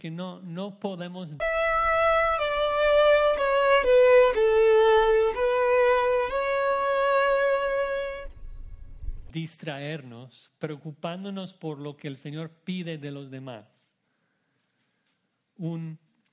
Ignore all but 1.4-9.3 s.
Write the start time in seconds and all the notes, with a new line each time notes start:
1.40 E5
2.38 D5
3.38 C#5
3.84 B4
4.35 A4
5.34 B4
6.30 C#5